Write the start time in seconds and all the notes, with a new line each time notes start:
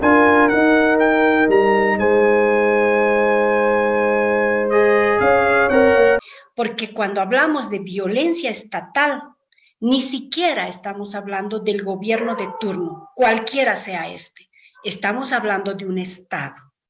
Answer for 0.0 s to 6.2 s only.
0.00 D4 F4 A#4 G#5
0.48 D#4 F#5
0.99 G5
1.48 G3 A#5
1.97 G#3 C5 G#5
4.69 G#4 D#5
5.19 C#4 C#5 F5
5.69 C4 A#4 F#5
5.95 A#3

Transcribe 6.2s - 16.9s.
porque cuando hablamos de violencia estatal, ni siquiera estamos hablando del gobierno de turno, cualquiera sea este. Estamos hablando de un Estado,